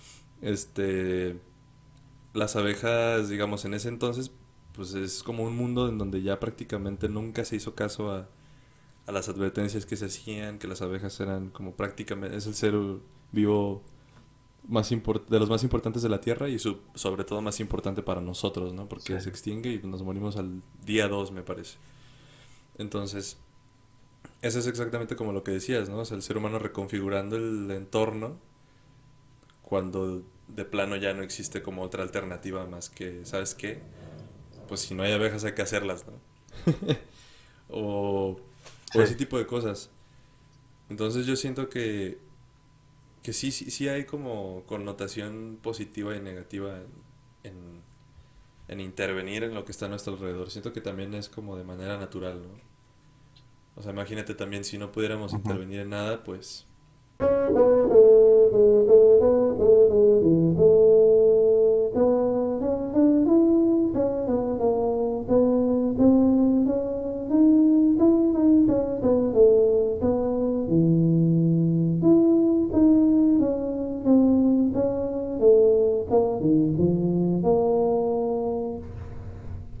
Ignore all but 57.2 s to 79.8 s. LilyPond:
\new Staff \with { instrumentName = "tuba" } { \time 4/4 \tempo 4 = 89 cis'8 b8 a4 gis8 a8 b8 a8 | gis8 e8 a2 b4 | cis'8 d'8 e'4 cis'8 b8 ais4 | b4 c'4 cis'4 dis'4 |
e'8 dis'8 cis'8 b8 a4 b4 | e2 e'4 dis'4 | cis'4 c'4 cis'4 a4 | ais8 dis8 f4 ais2 | }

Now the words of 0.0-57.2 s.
este las abejas, digamos, en ese entonces, pues es como un mundo en donde ya prácticamente nunca se hizo caso a, a las advertencias que se hacían, que las abejas eran como prácticamente, es el ser vivo más de los más importantes de la Tierra y su, sobre todo más importante para nosotros, ¿no? Porque se extingue y nos morimos al día 2, me parece. Entonces, eso es exactamente como lo que decías, ¿no? O sea, el ser humano reconfigurando el entorno cuando de plano ya no existe como otra alternativa más que, ¿sabes qué? Pues si no hay abejas hay que hacerlas, ¿no? o, o ese tipo de cosas. Entonces yo siento que que sí, sí, sí hay como connotación positiva y negativa en, en, intervenir en lo que está a nuestro alrededor. Siento que también es como de manera natural, ¿no? O sea, imagínate también si no pudiéramos intervenir en nada, pues,